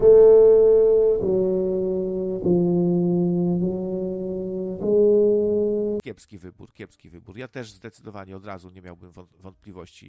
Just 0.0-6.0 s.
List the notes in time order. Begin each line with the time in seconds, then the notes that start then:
0.00 A3
1.21 F#3
2.44 F3
3.60 F#3
4.81 G#3